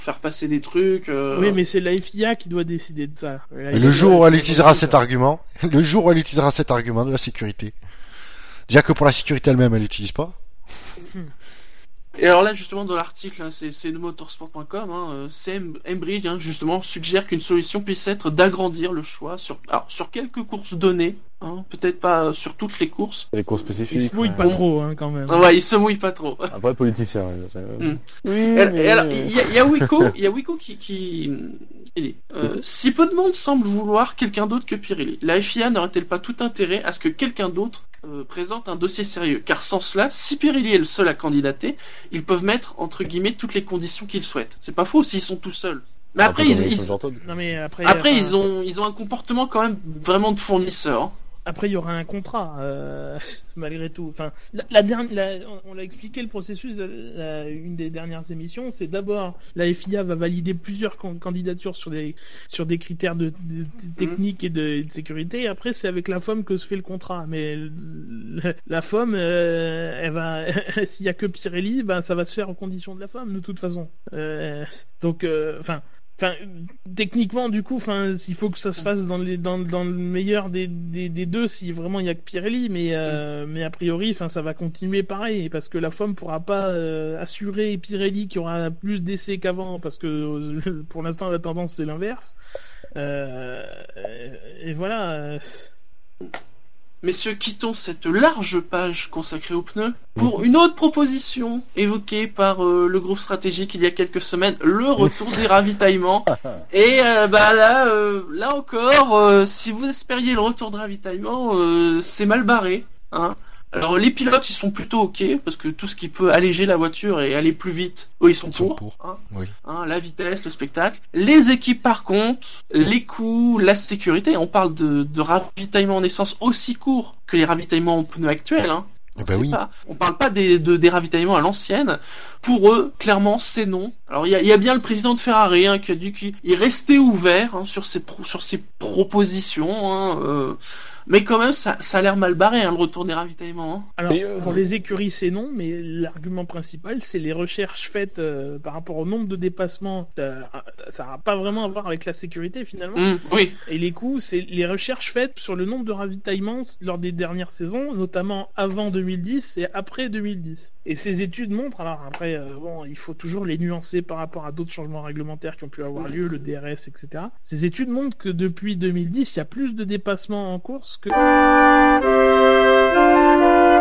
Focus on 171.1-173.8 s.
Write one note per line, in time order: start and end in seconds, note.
171.10 171.99 B3
171.10 172.02 D4
171.10 172.00 D5
171.10 172.01 G5
171.99 172.90 C4
171.99 172.90 G4
171.99 173.36 C5
171.99 172.94 E5
172.90 173.80 D4
172.90 173.80 F4
172.90 173.14 F5
173.14 173.37 A5
173.39 173.80 B4
173.39 173.80 F5